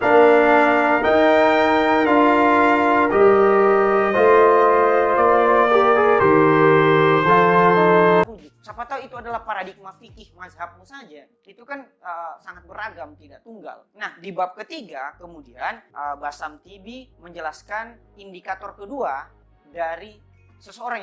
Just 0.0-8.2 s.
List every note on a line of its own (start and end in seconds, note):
0.01 1.05 A#3
0.01 1.02 D4
0.01 4.12 A#4
0.01 1.03 F5
1.02 2.05 D#4
1.02 2.06 D#4
1.02 2.05 G5
2.05 3.09 D4
2.05 3.09 F4
2.05 3.09 F5
3.09 4.15 G3
3.09 4.14 G4
3.09 5.16 D#5
4.12 5.16 A3
4.12 5.69 F4
4.12 5.67 C5
5.16 6.20 A#3
5.16 6.19 D5
5.70 5.95 G4
5.70 7.25 A#4
5.95 6.20 G#4
6.19 7.24 D#3
6.19 7.23 G4
6.19 8.23 C5
7.24 8.23 F3
7.24 7.75 F4
7.24 8.23 A4
7.75 8.23 D#4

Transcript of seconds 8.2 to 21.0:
rujuk? Siapa tahu itu adalah paradigma fikih mazhabmu saja. Itu kan uh, sangat beragam, tidak tunggal. Nah, di bab ketiga kemudian uh, Basam Tibi menjelaskan indikator kedua dari seseorang